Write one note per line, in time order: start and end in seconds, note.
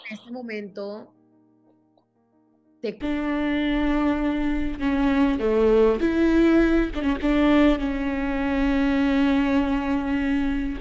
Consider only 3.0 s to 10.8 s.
3.01 4.79 D4
4.79 5.39 C#4
5.39 5.99 A3
6.00 6.90 E4
6.94 7.01 D4
7.01 7.16 C#4
7.22 7.78 D4
7.78 10.78 C#4